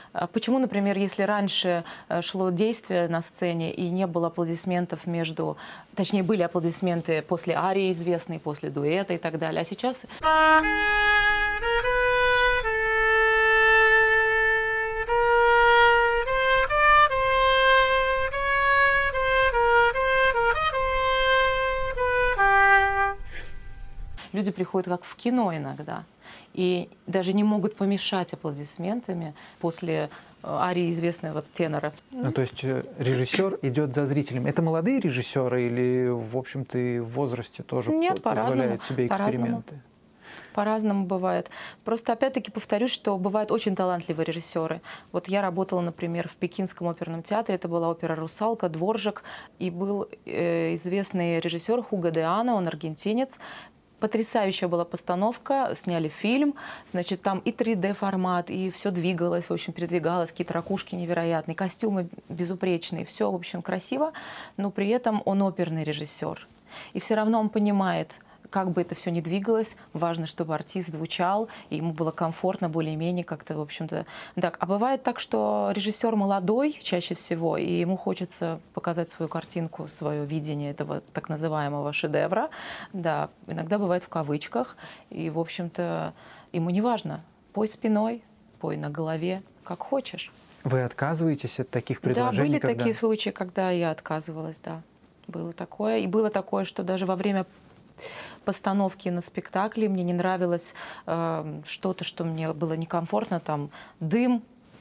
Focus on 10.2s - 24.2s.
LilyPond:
\new Staff \with { instrumentName = "oboe" } { \time 4/4 \tempo 4 = 148 dis'4 gis'2~ gis'8 ais'8 | b'2 a'2~ | a'1 | ais'2. c''4 |
d''4 c''2. | cis''2 c''4 ais'4 | c''4 ais'8 dis''8 c''2~ | c''4 b'4 g'2 | }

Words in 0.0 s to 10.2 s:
э, почему, например, если раньше э, шло действие на сцене и не было аплодисментов между, точнее были аплодисменты после арии известной, после дуэта и так далее, а сейчас